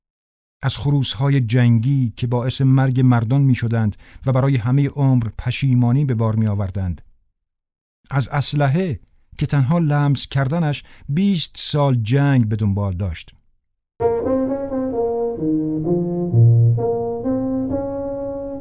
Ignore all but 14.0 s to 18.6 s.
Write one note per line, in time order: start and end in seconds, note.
14.00 14.22 A#3
14.25 14.48 C4
14.48 14.70 C#4
14.70 14.93 C4
14.93 15.37 A#3
15.37 15.83 D#3
15.85 16.31 F3
16.31 16.77 A#2
16.77 17.23 A#3
17.23 17.69 C4
17.69 18.60 C#4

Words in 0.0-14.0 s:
از خروس های جنگی که باعث مرگ مردان می شدند و برای همه عمر پشیمانی به بار می آوردند. از اسلحه که تنها لمس کردنش بیست سال جنگ به دنبال داشت.